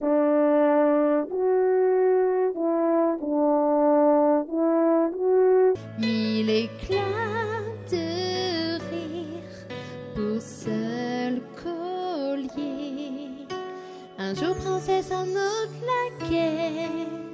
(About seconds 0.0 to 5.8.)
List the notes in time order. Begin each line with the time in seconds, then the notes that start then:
0.01 D4
1.30 F#4
2.54 E4
3.20 D4
4.47 E4
5.12 F#4